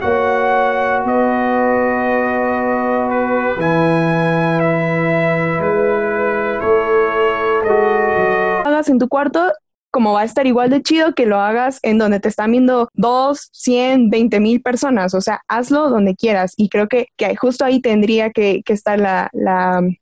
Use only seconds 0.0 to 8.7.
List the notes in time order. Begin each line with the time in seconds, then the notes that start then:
0.00 A#3 F#4 C#5 F#5
1.04 B3 B4 D#5
3.09 B4
3.56 E3 E4 G#5
4.59 E5
5.58 G#3 B4
6.60 A3 A4 C#5
7.63 G#3 F#4 D#5
8.16 F#3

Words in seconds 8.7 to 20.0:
hagas en tu cuarto como va a estar igual de chido que lo hagas en donde te están viendo dos, cien, veinte mil personas. O sea, hazlo donde quieras. Y creo que, que justo ahí tendría que, que estar la, la,